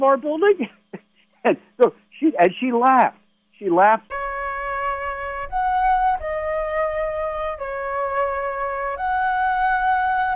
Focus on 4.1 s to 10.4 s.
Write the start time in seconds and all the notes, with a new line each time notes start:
4.10 C#5
5.49 F#5
6.19 D#5
7.58 C#5
8.96 F#5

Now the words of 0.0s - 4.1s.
our building." and so she and she laughed. She laughed